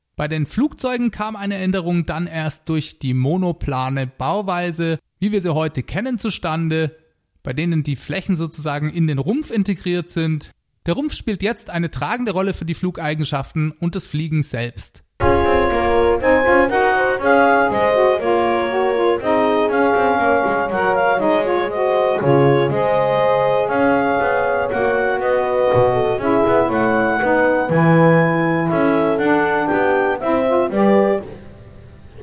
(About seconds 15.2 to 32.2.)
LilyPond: <<
  \new Staff \with { instrumentName = "clarinet" } { \time 4/4 \tempo 4 = 120 cis''2 gis''4 fis''4 | f''4 dis''4 cis''2 | dis''4 f''2 fis''8 f''8 | dis''8 cis''8 dis''4 cis''4 dis''4~ |
dis''4 f''2 fis''4 | dis''2 e''4 fis''4~ | fis''4 gis''2 e''4 | fis''4 g''4 e''4 d''4 | }
  \new Staff \with { instrumentName = "horn" } { \time 4/4 gis'4 ais'4 c''4 ais'8 c''8 | cis''4 c''4 ais'2 | gis'2 cis''2~ | cis''4 c''4 gis'4 c''4~ |
c''4 cis''2. | b'4. a'8 gis'4 cis''4 | b'2. a'4~ | a'4 g'4 c''4 b'4 | }
  \new Staff \with { instrumentName = "saxophone" } { \time 4/4 f'2 dis'8 f'8 fis'4 | gis'4. fis'8 f'4 fis'8 f'8 | dis'4 cis'2 ais'4 | dis'8 f'8 fis'4 f'4 gis'4~ |
gis'2. fis'4~ | fis'2 e'2 | dis'4 e'2. | d'2 e'8 f'8 g'4 | }
  \new Staff \with { instrumentName = "double bass" } { \time 4/4 cis'8 c'8 ais4 c'8 cis'8 dis'4 | cis'4 gis4 ais2 | c'4 cis'8 c'8 ais8 gis8 fis4 | gis2 cis4 gis4~ |
gis4 cis'4 b4 ais4 | b4 b,4 cis'8 b8 a4 | b4 e2 cis'4 | d'4 b4 c'4 g4 | }
>>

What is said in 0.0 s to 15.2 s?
Bei den Flugzeugen kam eine Änderung dann erst durch die monoplane Bauweise, wie wir sie heute kennen, zustande, bei denen die Flächen sozusagen in den Rumpf integriert sind. Der Rumpf spielt jetzt eine tragende Rolle für die Flugeigenschaften und das Fliegen selbst.